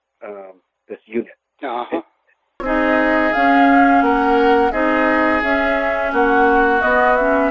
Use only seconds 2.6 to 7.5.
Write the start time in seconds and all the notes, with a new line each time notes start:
2.60 C4 D#4 G#4 D#5
3.32 C#4 F5
4.01 A#3 A#4 F#5
4.71 C4 D#4 G#4 D#5
5.42 C#4 E5
6.12 A#3 F#4 F#5
6.81 B3 D#5
7.16 C#4 E5